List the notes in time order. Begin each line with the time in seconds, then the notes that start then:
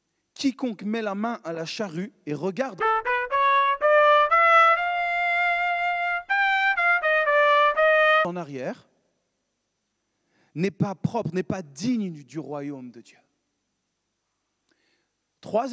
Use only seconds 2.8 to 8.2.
2.80 A4
3.05 B4
3.30 C#5
3.81 D5
4.30 E5
4.76 F5
6.28 G5
6.76 F5
7.01 D#5
7.25 D5
7.75 D#5